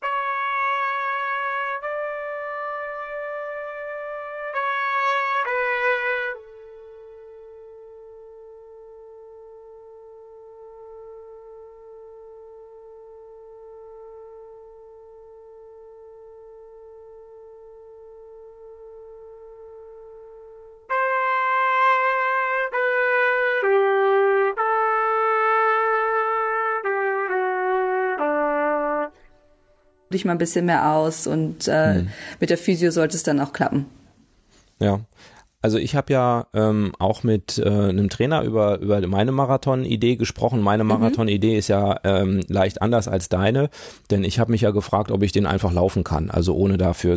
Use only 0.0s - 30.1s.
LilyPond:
\new Staff \with { instrumentName = "trumpet" } { \time 4/4 \tempo 4 = 66 cis''2 d''2~ | d''4 cis''4 b'4 a'4~ | a'1~ | a'1~ |
a'1~ | a'2. c''4~ | c''4 b'4 g'4 a'4~ | a'4. g'8 fis'4 d'4 | }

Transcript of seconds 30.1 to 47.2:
dich mal ein bisschen mehr aus und äh, mhm. mit der Physio sollte es dann auch klappen. Ja, also ich habe ja ähm, auch mit äh, einem Trainer über über meine Marathon-Idee gesprochen. Meine mhm. Marathon-Idee ist ja ähm, leicht anders als deine, denn ich habe mich ja gefragt, ob ich den einfach laufen kann, also ohne dafür